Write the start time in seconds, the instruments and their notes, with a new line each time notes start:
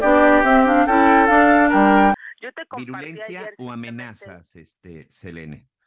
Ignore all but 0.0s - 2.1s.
0.00 bassoon B3, clarinet D4, oboe G4, flute D5
0.43 bassoon C4, clarinet C4, flute E5
0.66 clarinet D4, flute F5
0.86 bassoon C#4, clarinet E4, oboe A4, flute G5
1.27 clarinet D4, bassoon D4, flute F5
1.69 bassoon G3, oboe A#4, flute G5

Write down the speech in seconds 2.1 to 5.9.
yo te ¿Virulencia o amenazas, este, Selene?